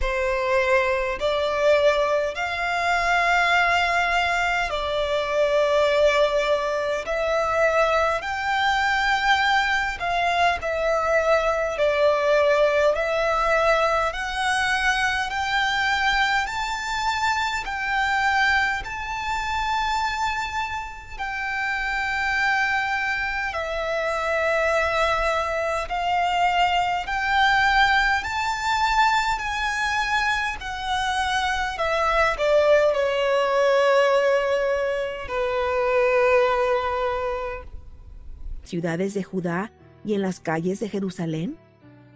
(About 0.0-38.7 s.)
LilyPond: \new Staff \with { instrumentName = "violin" } { \time 4/4 \tempo 4 = 51 c''4 d''4 f''2 | d''2 e''4 g''4~ | g''8 f''8 e''4 d''4 e''4 | fis''4 g''4 a''4 g''4 |
a''2 g''2 | e''2 f''4 g''4 | a''4 gis''4 fis''4 e''8 d''8 | cis''2 b'2 | }